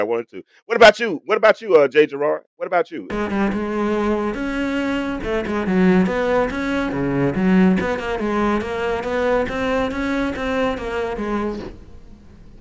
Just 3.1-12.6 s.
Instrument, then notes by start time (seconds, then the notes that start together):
cello
3.10 G#3
3.30 G3
3.52 G#3
4.34 C#4
5.23 A3
5.46 G#3
5.66 F#3
6.06 B3
6.50 C#4
6.92 C#3
7.35 F#3
7.80 B3
7.98 A#3
8.19 G#3
8.61 A#3
9.03 B3
9.48 C4
9.91 C#4
10.36 C4
10.77 A#3
11.16 G#3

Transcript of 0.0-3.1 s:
I wanted to. What about you? What about you, uh, Jay Gerard? What about you?